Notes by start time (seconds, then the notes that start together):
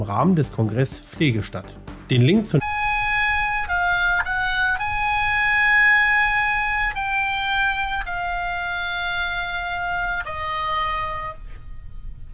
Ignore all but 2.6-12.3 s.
2.60 G#5
3.68 F5
4.25 F#5
4.79 G#5
6.95 G5
8.05 F5
10.25 D#5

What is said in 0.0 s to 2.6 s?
Rahmen des Kongress Pflege statt. Den Link zur